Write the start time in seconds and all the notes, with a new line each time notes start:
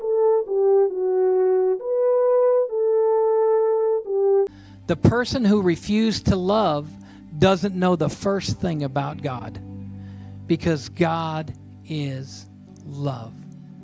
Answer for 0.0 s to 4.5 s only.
0.00 A4
0.46 G4
0.89 F#4
1.79 B4
2.69 A4
4.05 G4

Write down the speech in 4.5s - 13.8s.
The person who refused to love doesn't know the first thing about God because God is love.